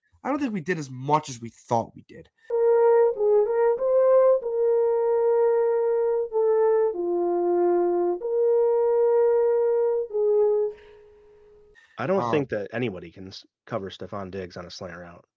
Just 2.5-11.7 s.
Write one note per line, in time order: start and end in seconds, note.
2.50 3.13 A#4
3.15 3.46 G#4
3.46 3.77 A#4
3.78 4.41 C5
4.42 6.31 A#4
6.31 6.93 A4
6.93 8.20 F4
8.20 10.10 A#4
10.10 10.73 G#4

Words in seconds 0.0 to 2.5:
I don't think we did as much as we thought we did.